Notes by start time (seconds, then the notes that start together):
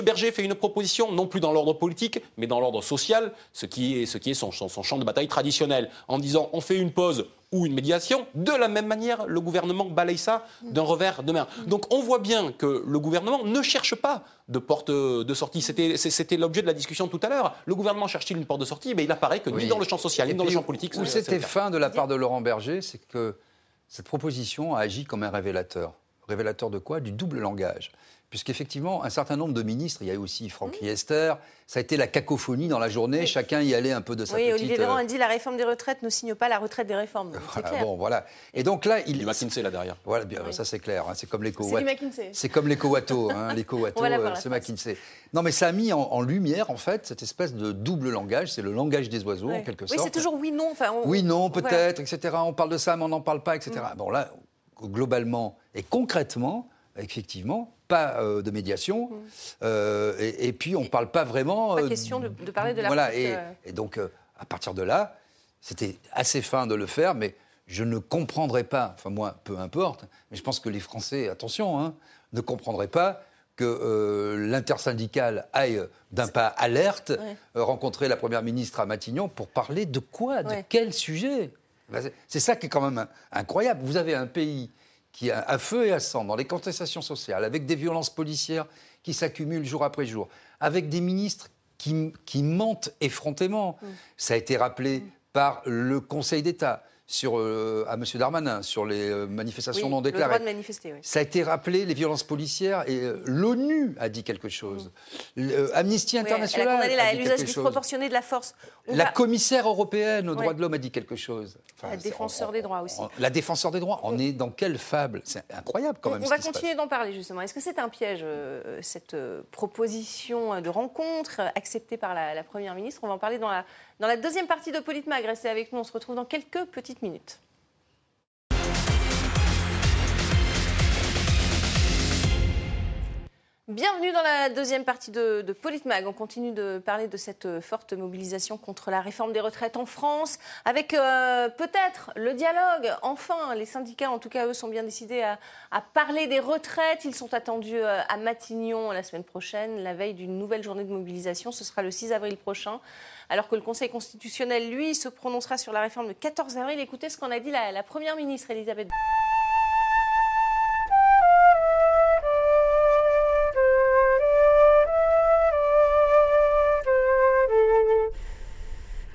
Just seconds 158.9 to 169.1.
158.90 A5
160.89 G5
161.21 F5
161.54 E5
162.21 D5
163.54 C5
164.19 D5
164.85 E5
165.51 D5
166.85 C5
167.47 A4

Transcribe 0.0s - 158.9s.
Berger fait une proposition, non plus dans l'ordre politique, mais dans l'ordre social, ce qui est, ce qui est son, son champ de bataille traditionnel, en disant on fait une pause ou une médiation, de la même manière, le gouvernement balaye ça d'un revers de main. Donc on voit bien que le gouvernement ne cherche pas de porte de sortie. C'était l'objet de la discussion tout à l'heure. Le gouvernement cherche-t-il une porte de sortie? Mais il apparaît que ni dans le champ social, ni dans le champ politique. Où c'était fin de la part de Laurent Berger, c'est que cette proposition a agi comme un révélateur. Révélateur de quoi? Du double langage puisqu'effectivement, un certain nombre de ministres, il y a eu aussi Franck mmh. Riester, ça a été la cacophonie dans la journée, chacun y allait un peu de sa oui, petite... Oui, Olivier Véran a dit la réforme des retraites ne signe pas la retraite des réformes. Voilà, bon, voilà. Et donc là, il... Du McKinsey là derrière. Voilà, bien, ça c'est clair, hein, c'est comme les C'est C'est comme les Cowato, hein, les Cowato, euh, c'est McKinsey. Non, mais ça a mis en, lumière, en fait, cette espèce de double langage, c'est le langage des oiseaux, en quelque sorte. Oui, c'est toujours oui-non. Enfin, Oui, non, peut-être, etc. On parle de ça, mais on n'en parle pas, etc. Mm. Bon, là, globalement et concrètement, effectivement, pas euh, de médiation. Mm. Euh, et, puis, on ne parle pas vraiment. Pas euh, question de, parler de Voilà, et, et, donc, à partir de là, c'était assez fin de le faire, mais je ne comprendrais pas, enfin, moi, peu importe, mais je pense que les Français, attention, hein, ne comprendraient pas que l'intersyndicale aille d'un pas alerte rencontrer la Première ministre à Matignon pour parler de quoi? De quel sujet? Ben, C'est ça qui est quand même incroyable. Vous avez un pays qui a à feu et à sang dans les contestations sociales, avec des violences policières qui s'accumulent jour après jour, avec des ministres qui, qui mentent effrontément. Mm. Ça a été rappelé mm. par le Conseil d'État sur, euh, à M. Darmanin sur les euh, manifestations non déclarées. Le droit de manifester, oui. Ça a été rappelé, les violences policières, et euh, l'ONU a dit quelque chose. Mm. Amnesty International dit l'usage disproportionné de la force. la commissaire européenne aux droits de l'homme a dit quelque chose. la défenseur des droits aussi. la défenseur des droits, on est dans quelle fable? C'est incroyable quand même. On, va continuer d'en parler justement. Est-ce que c'est un piège, cette proposition de rencontre acceptée par la, la Première ministre? On va en parler dans la dans la deuxième partie de Politmag, restez avec nous, on se retrouve dans quelques petites minutes. Bienvenue dans la deuxième partie de, Politmag. On continue de parler de cette forte mobilisation contre la réforme des retraites en France, avec euh, peut-être le dialogue. Enfin, les syndicats, en tout cas, eux, sont bien décidés à, parler des retraites. Ils sont attendus euh, à Matignon la semaine prochaine, la veille d'une nouvelle journée de mobilisation. Ce sera le 6 avril prochain alors que le Conseil constitutionnel, lui, se prononcera sur la réforme le 14 avril. Écoutez ce qu'en a dit la, Première ministre Elisabeth